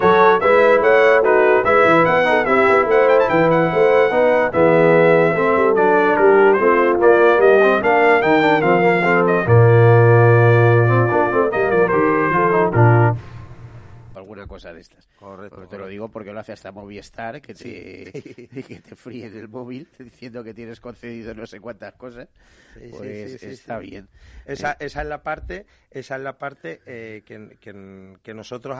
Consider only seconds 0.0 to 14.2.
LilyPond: <<
  \new Staff \with { instrumentName = "trumpet" } { \time 4/4 \tempo 4 = 146 cis''4 e''4 fis''4 b'4 | e''4 fis''4 e''4 fis''8 g''16 a''16 | g''8 fis''2~ fis''8 e''4~ | e''2 d''4 ais'4 |
c''4 d''4 dis''4 f''4 | g''4 f''4. dis''8 d''4~ | d''1 | dis''8 d''8 c''2 ais'4 | }
  \new Staff \with { instrumentName = "horn" } { \time 4/4 a'4 b'4 cis''4 fis'4 | b'4. a'8 g'4 c''4 | b'4 c''4 b'4 gis'4~ | gis'4 a'2 g'4 |
f'2 g'4 ais'4~ | ais'2 a'4 f'4~ | f'1 | ais'2 a'4 f'4 | }
  \new Staff \with { instrumentName = "trombone" } { \time 4/4 fis'4 e'2 dis'4 | e'4. dis'8 e'2~ | e'2 dis'4 b4~ | b4 c'4 d'2 |
c'4 ais4. c'8 d'4 | dis'8 d'8 c'8 ais8 c'4 ais4~ | ais2~ ais8 c'8 d'8 c'8 | ais4 g'4 f'8 dis'8 d'4 | }
  \new Staff \with { instrumentName = "tuba" } { \time 4/4 fis4 gis4 a2 | gis8 e8 b4 c'8 b8 a4 | e4 a4 b4 e4~ | e4 a8 g8 fis4 g4 |
a4 ais4 g4 ais4 | dis4 f2 ais,4~ | ais,2. ais8 a8 | g8 f8 dis4 f4 ais,4 | }
>>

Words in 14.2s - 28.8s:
o alguna cosa de estas. Correcto, Pues te correcto. lo digo porque lo hace hasta Movistar, que te, que te fríen el móvil diciendo que tienes concedido no sé cuántas cosas. Sí, sí, pues sí, sí, está sí. bien. Esa, Eh, esa es la parte, esa es la parte eh, que, que- que nosotros